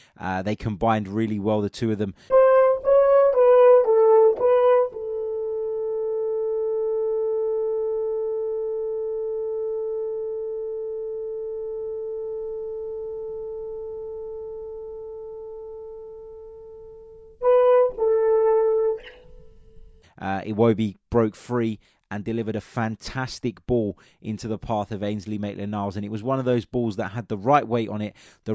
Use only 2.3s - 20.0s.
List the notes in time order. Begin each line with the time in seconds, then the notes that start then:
2.30 C5
2.83 C#5
3.33 B4
3.85 A4
4.39 B4
4.92 A4
17.41 B4
17.97 A4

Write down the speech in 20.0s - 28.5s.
Uh, Iwobi broke free and delivered a fantastic ball into the path of Ainsley Maitland Niles. And it was one of those balls that had the right weight on it, the